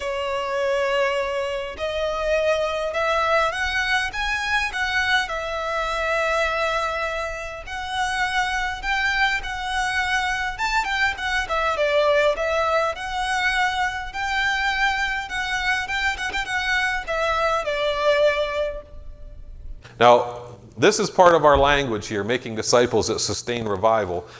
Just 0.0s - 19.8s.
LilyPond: \new Staff \with { instrumentName = "violin" } { \time 4/4 \tempo 4 = 102 cis''2. dis''4~ | dis''4 e''4 fis''4 gis''4 | fis''4 e''2.~ | e''4 fis''2 g''4 |
fis''2 a''8 g''8 fis''8 e''8 | d''4 e''4 fis''2 | g''2 fis''4 g''8 fis''16 g''16 | fis''4 e''4 d''2 | }